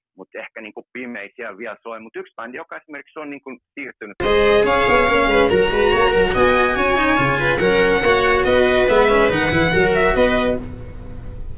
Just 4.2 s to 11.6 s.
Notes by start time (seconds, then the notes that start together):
4.20 G#3 G#4 C5 D#5
4.63 C#4 C#5 F5
4.88 B3
5.07 A#3 C#4
5.26 G#3 B4
5.49 F#3 F#4 A#4 A#5
5.70 G#3 B4
5.91 A#3 C#5
6.09 F#3 A#4
6.34 B3 D#5 G#5
6.75 C#4 C#5
6.96 D#4
7.16 C#3 F4
7.39 B4
7.57 F#3 C#4 A#4 F#5
8.02 A#3 F#4 C#5
8.44 B3 B4 D#5
8.87 G#3 B3 E5
9.09 C#4
9.29 D#3 D#4 F#5
9.50 E3 E4
9.71 F#3 F#4 A#4
9.94 E5
10.15 B3 B4 D#5